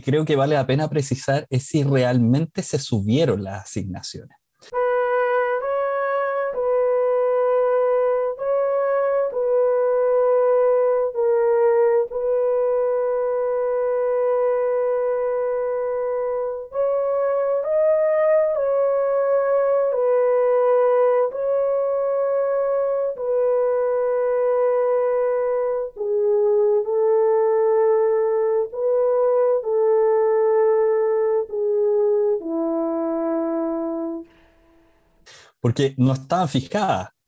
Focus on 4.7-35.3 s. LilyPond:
\new Staff \with { instrumentName = "horn" } { \time 4/4 \tempo 4 = 65 b'4 cis''4 b'2 | cis''4 b'2 ais'4 | b'1~ | b'4 cis''4 dis''4 cis''4~ |
cis''8 b'4. cis''2 | b'2. gis'4 | a'2 b'4 a'4~ | a'4 gis'4 e'2 | }